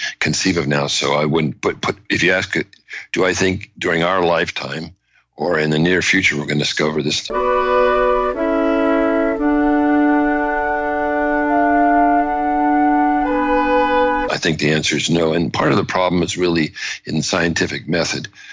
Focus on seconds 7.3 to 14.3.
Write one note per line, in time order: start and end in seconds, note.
7.30 8.33 B3
7.30 8.34 F#4
7.30 8.33 B4
7.30 8.33 D5
8.33 9.36 C#4
8.33 9.36 E4
8.33 13.24 A4
8.33 9.38 E5
9.36 14.27 D4
9.36 13.25 D4
9.36 11.46 F#5
11.47 12.21 F5
12.21 13.24 F#5
13.24 14.28 B3
13.24 14.28 B4
13.24 14.27 G#5